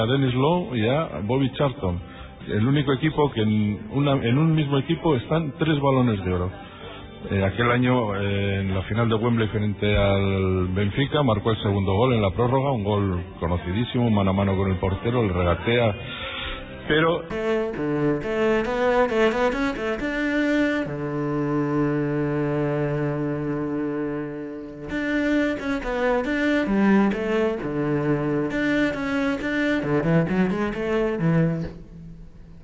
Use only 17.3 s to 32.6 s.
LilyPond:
\new Staff \with { instrumentName = "cello" } { \time 4/4 \tempo 4 = 134 a4 d4 a4 b4 | a8 b8 cis'8 a8 d'2 | d1~ | d1~ |
d4 d'4. cis'8 b4 | d'4 g4 a4 d4~ | d4 d'4 cis'4 d'4 | d8 e8 fis8 gis8 a4 e4 | }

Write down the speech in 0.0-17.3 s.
a Dennis Lowe y a Bobby Charlton. El único equipo que en, una- en un mismo equipo están tres balones de oro. Eh, aquel año, eh, en la final de Wembley frente al Benfica, marcó el segundo gol en la prórroga, un gol conocidísimo, mano a mano con el portero, le regatea. Pero